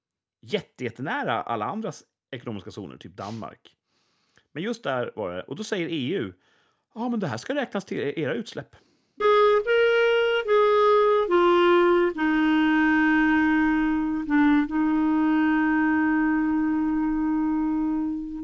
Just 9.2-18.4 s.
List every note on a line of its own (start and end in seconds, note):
9.20 9.62 G#4
9.65 10.45 A#4
10.45 11.28 G#4
11.28 12.12 F4
12.15 14.24 D#4
14.26 14.66 D4
14.66 18.44 D#4